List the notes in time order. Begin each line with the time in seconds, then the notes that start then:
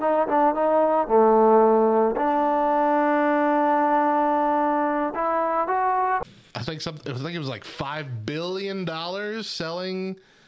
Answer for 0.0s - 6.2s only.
0.00 D#4
0.28 D4
0.54 D#4
1.07 A3
2.16 D4
5.14 E4
5.67 F#4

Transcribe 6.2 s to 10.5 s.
I think something. I think it was like five billion dollars selling